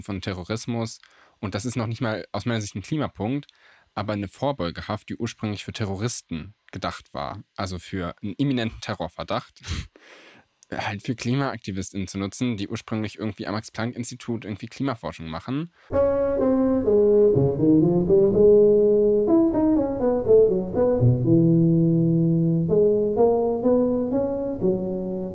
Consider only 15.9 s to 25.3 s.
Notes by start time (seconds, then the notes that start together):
15.92 C#4
16.39 C4
16.84 G#3
17.35 C#3
17.58 D#3
17.81 F3
18.08 G3
18.33 G#3
19.27 E4
19.53 D#4
19.76 C#4
20.00 B3
20.26 A3
20.48 F#3
20.75 B3
21.00 B2
21.24 E3
22.68 G#3
23.16 A#3
23.62 B3
24.11 C#4
24.61 F#3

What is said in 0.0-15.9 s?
von Terrorismus. Und das ist noch nicht mal aus meiner Sicht ein Klimapunkt, aber eine Vorbeugehaft, die ursprünglich für Terroristen gedacht war. Also für einen imminenten Terrorverdacht. Halt für KlimaaktivistInnen zu nutzen, die ursprünglich irgendwie am Max-Planck-Institut irgendwie Klimaforschung machen